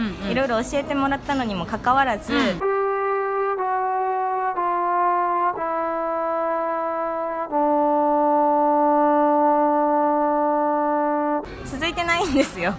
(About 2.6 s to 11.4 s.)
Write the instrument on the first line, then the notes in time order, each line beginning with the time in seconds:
trombone
2.60 G4
3.57 F#4
4.55 F4
5.56 E4
7.49 D4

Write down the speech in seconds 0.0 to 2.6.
うんうん。いろいろ教えてもらったのにもかかわらず、うん。